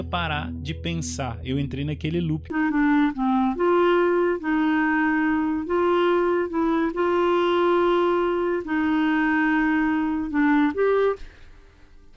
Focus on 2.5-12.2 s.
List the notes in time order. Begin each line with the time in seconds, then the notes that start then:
2.50 D#4
2.70 D4
3.13 C4
3.55 F4
4.40 D#4
5.66 F4
6.49 E4
6.93 F4
8.64 D#4
10.30 D4
10.73 G4